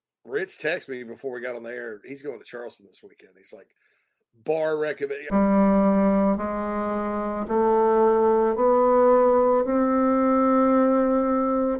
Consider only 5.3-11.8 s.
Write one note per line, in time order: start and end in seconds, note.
5.30 6.37 G3
6.37 7.46 G#3
7.48 8.55 A3
8.55 9.64 B3
9.64 11.79 C4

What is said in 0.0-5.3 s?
Rich texted me before we got on the air. He's going to Charleston this weekend. He's like, bar recommend.